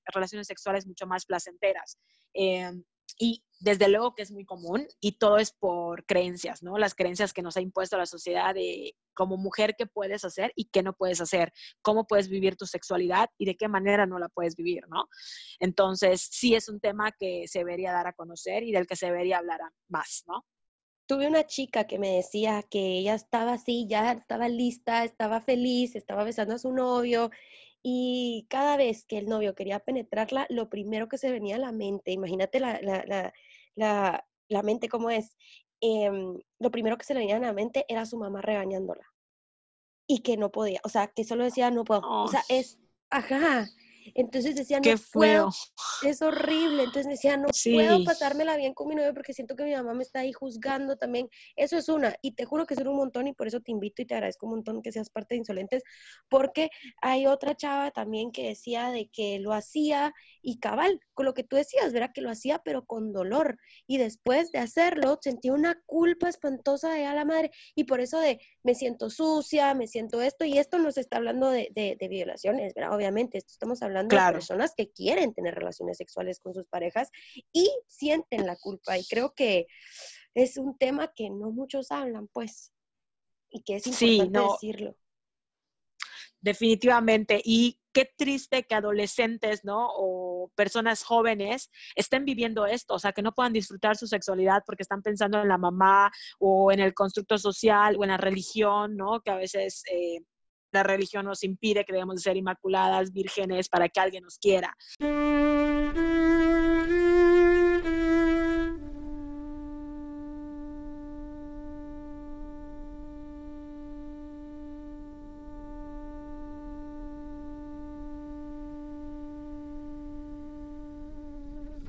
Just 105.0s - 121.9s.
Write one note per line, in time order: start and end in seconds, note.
105.00 105.94 D4
105.94 106.87 E4
106.87 107.81 F4
107.84 108.76 E4
108.76 121.88 D4